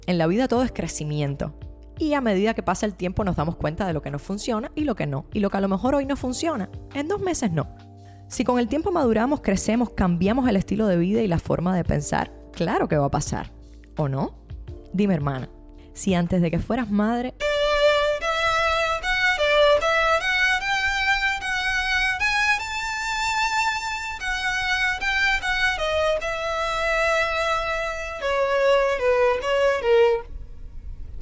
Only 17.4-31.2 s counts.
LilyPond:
\new Staff \with { instrumentName = "violin" } { \time 4/4 \tempo 4 = 150 d''2 e''2 | fis''4 d''4 e''4 fis''4 | g''2 fis''2 | gis''4 a''2.~ |
a''4 fis''2 g''4 | fis''4 dis''4 e''2~ | e''2. cis''4~ | cis''4 b'4 cis''4 ais'4 | }